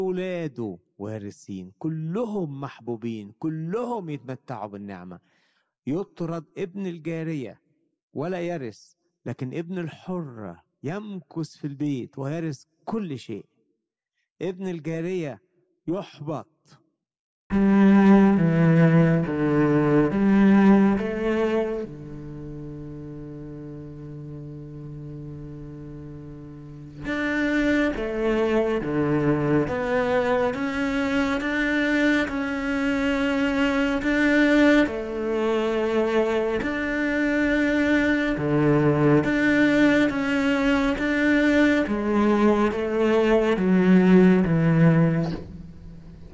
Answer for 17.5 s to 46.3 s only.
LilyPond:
\new Staff \with { instrumentName = "cello" } { \time 4/4 \tempo 4 = 69 g4 e4 d4 g4 | a4 d2.~ | d2. d'4 | a4 d4 b4 cis'4 |
d'4 cis'2 d'4 | a2 d'2 | d4 d'4 cis'4 d'4 | gis4 a4 fis4 e4 | }